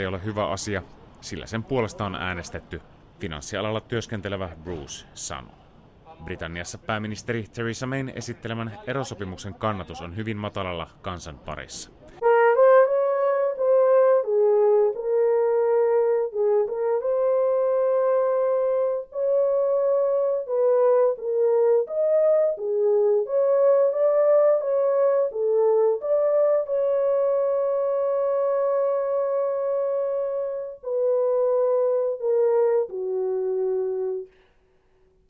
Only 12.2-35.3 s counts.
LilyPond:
\new Staff \with { instrumentName = "horn" } { \time 4/4 \tempo 4 = 87 ais'8 c''8 cis''4 c''4 gis'4 | ais'2 gis'8 ais'8 c''4~ | c''2 cis''2 | b'4 ais'4 dis''4 gis'4 |
cis''4 d''4 cis''4 a'4 | d''4 cis''2.~ | cis''2. b'4~ | b'4 ais'4 fis'2 | }